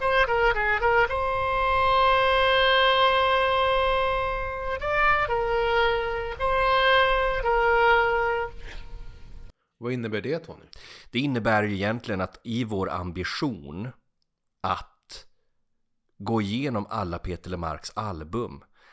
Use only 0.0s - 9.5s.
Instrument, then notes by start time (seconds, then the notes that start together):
oboe
0.00 C5
0.27 A#4
0.54 G#4
0.81 A#4
1.08 C5
4.80 D5
5.28 A#4
6.39 C5
7.43 A#4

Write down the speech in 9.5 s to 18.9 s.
Vad innebär det Tony? Det innebär ju egentligen att i vår ambition att gå igenom alla Peter Lemarks album